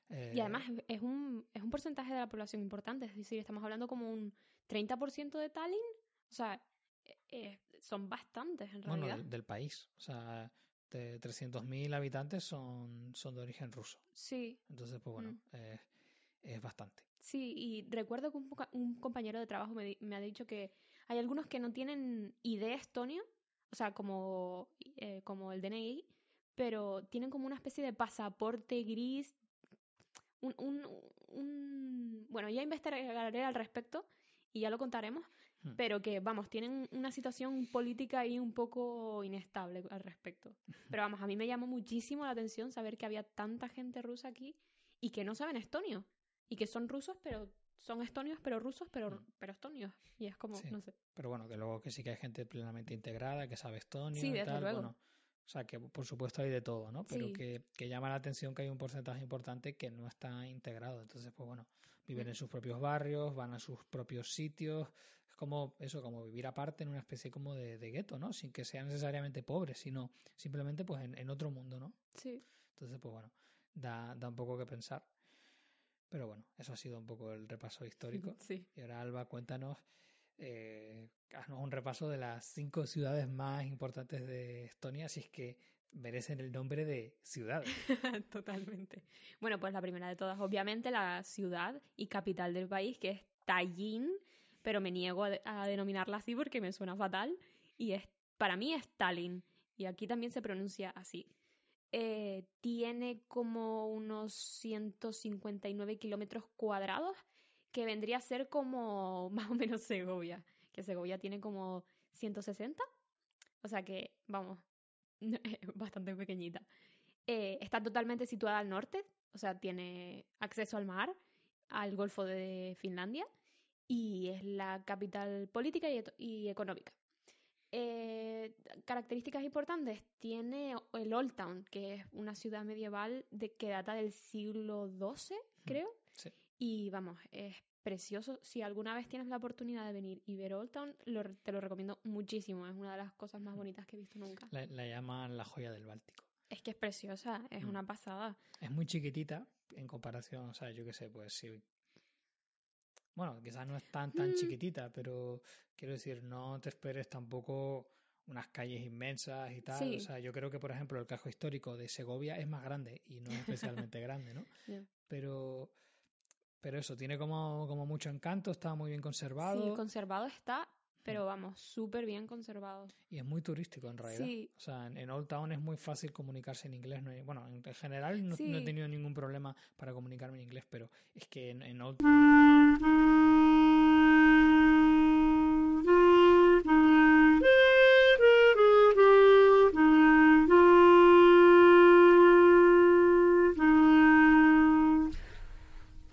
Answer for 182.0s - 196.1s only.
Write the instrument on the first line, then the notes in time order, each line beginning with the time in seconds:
clarinet
182.00 D4
182.79 D#4
185.84 F4
186.64 D#4
187.41 C5
188.18 A#4
188.55 G#4
188.94 G4
189.72 D#4
190.47 F4
193.55 D#4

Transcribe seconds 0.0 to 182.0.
eh, Y además es- un, es un porcentaje de la población importante, es decir, estamos hablando como un 30% de Tallinn. O sea, eh, eh, son bastantes en bueno, realidad. del, del país, o sea, de 300.000 habitantes son, son de origen ruso. Sí, Entonces, pues bueno, Mm. eh, es bastante. sí, y recuerdo que un, compañero de trabajo me, me ha dicho que hay algunos que no tienen idea estonio, o sea, como, eh, como el DNI, pero tienen como una especie de pasaporte gris. Un, un, un- Bueno, ya investigaré al respecto y ya lo contaremos, Hmm. pero que, vamos, tienen una situación política ahí un poco inestable al respecto. Pero vamos, a mí me llamó muchísimo la atención saber que había tanta gente rusa aquí y que no saben estonio. Y que son rusos, pero son estonios, pero rusos, pero, Mm. pero estonios. Y es como, Sí. no sé. Pero bueno, que luego que sí que hay gente plenamente integrada, que sabe estonio Sí, y desde tal. luego. Bueno, o sea, que por supuesto hay de todo, ¿no? Pero Sí. que, que llama la atención que hay un porcentaje importante que no está integrado. Entonces, pues bueno, viven Mm. en sus propios barrios, van a sus propios sitios. Es como eso, como vivir aparte en una especie como de, de gueto, ¿no? Sin que sean necesariamente pobres, sino simplemente pues en, en otro mundo, ¿no? Sí. Entonces, pues bueno, da, da un poco que pensar. Pero bueno, eso ha sido un poco el repaso histórico. Sí. Y ahora, Alba, cuéntanos, eh, haznos un repaso de las cinco ciudades más importantes de Estonia, si es que merecen el nombre de ciudades. Totalmente. Bueno, pues la primera de todas, obviamente, la ciudad y capital del país, que es Tallinn, pero me niego a, de- a denominarla así porque me suena fatal. Y es, para mí es Tallinn. Y aquí también se pronuncia así. Eh, tiene como unos 159 kilómetros cuadrados, que vendría a ser como más o menos Segovia, que Segovia tiene como 160. O sea que, vamos, bastante pequeñita. Eh, está totalmente situada al norte, o sea, tiene acceso al mar, al Golfo de Finlandia, y es la capital política y, económica. Eh, características importantes, tiene el Old Town, que es una ciudad medieval de, que data del siglo XII, creo, Sí. y vamos, es precioso. Si alguna vez tienes la oportunidad de venir y ver Old Town, lo- te lo recomiendo muchísimo. Es una de las cosas más bonitas que he visto nunca. La, la llaman la joya del Báltico. Es que es preciosa, es Mm. una pasada. Es muy chiquitita en comparación, o sea, yo qué sé, pues sí. Bueno, quizás no es tan, tan Mm. chiquitita, pero quiero decir, no te esperes tampoco unas calles inmensas y tal. Sí. O sea, yo creo que, por ejemplo, el casco histórico de Segovia es más grande y no es especialmente grande, ¿no? Pero, pero eso, tiene como, como mucho encanto, está muy bien conservado Sí, conservado está, pero vamos, súper bien conservado. y es muy turístico en realidad. Sí. O sea, en, Old Town es muy fácil comunicarse en inglés. no hay- bueno, en, en general no, Sí. no he tenido ningún problema para comunicarme en inglés, pero es que en, en Old